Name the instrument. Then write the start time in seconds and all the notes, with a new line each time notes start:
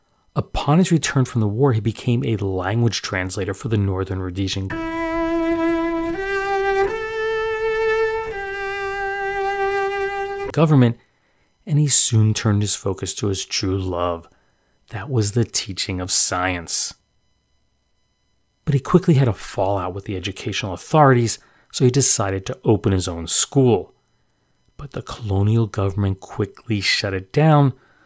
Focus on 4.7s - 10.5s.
cello
4.70 E4
6.14 G4
6.87 A4
8.31 G4